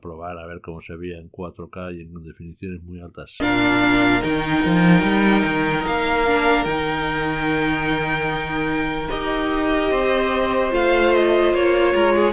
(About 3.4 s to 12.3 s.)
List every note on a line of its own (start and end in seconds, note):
3.40 4.22 A#2
3.40 4.21 D4
3.40 9.90 A#4
3.40 4.22 F5
4.21 4.64 D#3
4.21 6.24 D#4
4.21 5.85 G5
4.64 5.02 F3
5.02 5.43 G3
5.44 5.85 D#3
5.86 6.65 A#3
5.86 6.64 F5
6.26 6.67 D4
6.64 9.08 D#3
6.64 9.09 D#4
6.64 9.08 G5
9.09 9.91 D#4
9.09 10.71 G4
9.09 10.71 D#5
9.90 10.72 C4
9.90 11.93 C5
10.71 11.53 A3
10.71 12.32 F4
10.71 11.14 F5
11.14 11.54 D#5
11.53 11.93 A#3
11.53 12.32 C#5
11.93 12.32 G#3
11.93 12.14 A#4
12.15 12.32 G#4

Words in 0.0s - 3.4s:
probar a ver cómo se veía en 4K y en definiciones muy altas